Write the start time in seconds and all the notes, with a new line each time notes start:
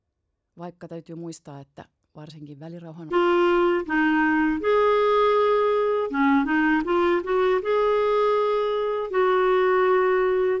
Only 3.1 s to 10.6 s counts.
3.10 F4
3.85 D#4
4.60 G#4
6.10 C#4
6.44 D#4
6.84 F4
7.23 F#4
7.62 G#4
9.10 F#4